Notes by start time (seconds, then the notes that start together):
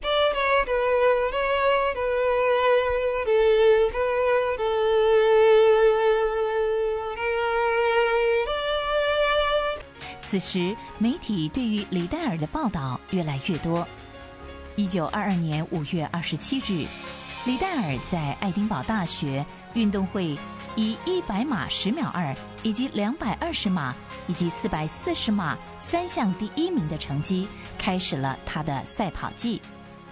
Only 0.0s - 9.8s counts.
0.03 D5
0.33 C#5
0.66 B4
1.31 C#5
1.94 B4
3.25 A4
3.92 B4
4.57 A4
7.16 A#4
8.46 D5